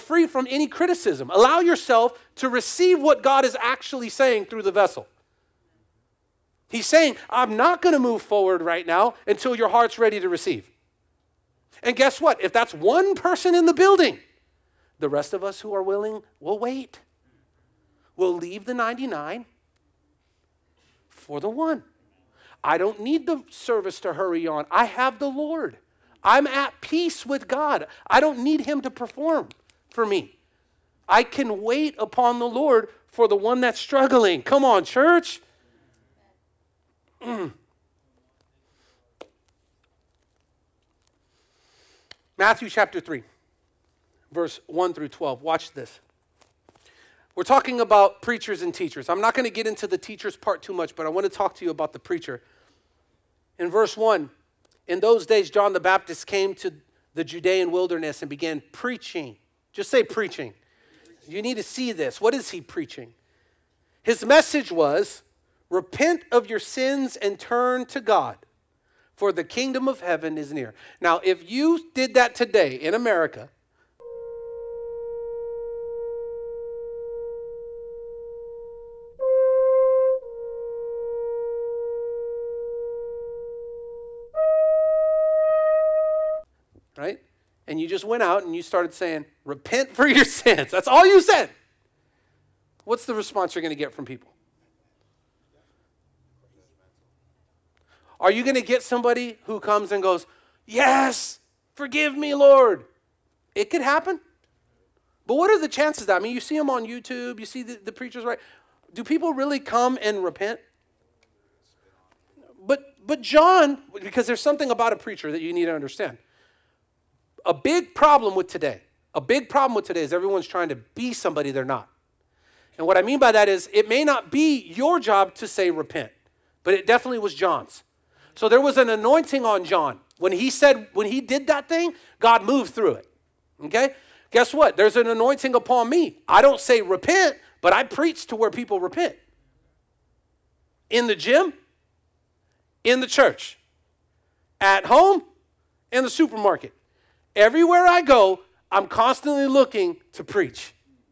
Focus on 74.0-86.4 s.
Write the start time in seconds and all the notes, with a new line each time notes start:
74.00 A#4
79.19 C5
80.22 A#4
84.34 D#5